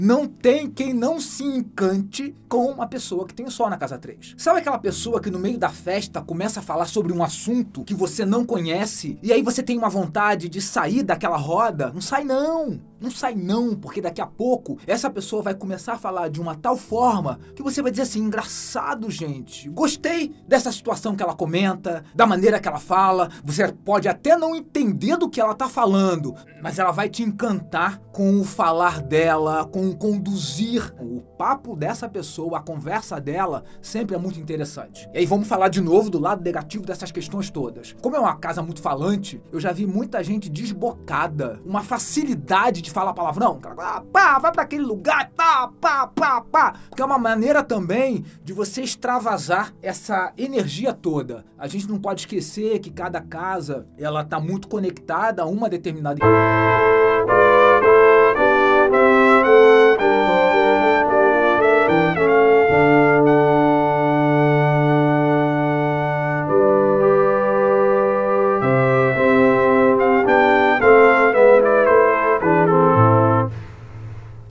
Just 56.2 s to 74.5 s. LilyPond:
<<
  \new Staff \with { instrumentName = "trumpet" } { \time 4/4 \tempo 4 = 111 c''2 d''4 c''4 | d''4 e''4 fis''4 g''4~ | g''4 d''4 e''8 g''8 e''16 f''8.~ | f''4 fis''2.~ |
fis''2. d''4~ | d''2. e''4~ | e''4. f''8 g''4 f''4 | e''8 d''8 c''4 b'8 a'4. | }
  \new Staff \with { instrumentName = "horn" } { \time 4/4 a'2 b'4 a'4 | g'2 a'4 ais'8 c''8 | ais'8 a'8 g'8 f'8 ais'4 a'4~ | a'1~ |
a'2. b'4~ | b'2. c''4 | g'2. a'4 | b'4. a'8 gis'4 e'4 | }
  \new Staff \with { instrumentName = "trombone" } { \time 4/4 e'2 f'4 e'4 | d'4 c'2 d'4~ | d'2. cis'4 | d'1~ |
d'1 | g'1 | c'2 d'4 c'4 | b8 e'4. d'8 c'4. | }
  \new Staff \with { instrumentName = "tuba" } { \time 4/4 a,4 a4 gis4 a4 | b4 c'4 a4 g8 fis8 | g8 a8 ais4 a8 e8 a4 | d1~ |
d2. g4~ | g2. c4 | c'2 b4 a4 | gis4 a4 e4 a,4 | }
>>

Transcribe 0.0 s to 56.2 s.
Não tem quem não se encante com uma pessoa que tem sol na casa 3. Sabe aquela pessoa que no meio da festa começa a falar sobre um assunto que você não conhece e aí você tem uma vontade de sair daquela roda? Não sai não. Não sai não, porque daqui a pouco essa pessoa vai começar a falar de uma tal forma que você vai dizer assim: engraçado, gente. Gostei dessa situação que ela comenta, da maneira que ela fala. Você pode até não entender do que ela tá falando, mas ela vai te encantar com o falar dela, com o conduzir. O papo dessa pessoa, a conversa dela, sempre é muito interessante. E aí vamos falar de novo do lado negativo dessas questões todas. Como é uma casa muito falante, eu já vi muita gente desbocada, uma facilidade de falar palavrão. Ah, pá, vai para aquele lugar, tá, pá, pá, pá. Porque é uma maneira também de você extravasar essa energia toda. A gente não pode esquecer que cada casa, ela tá muito conectada a uma determinada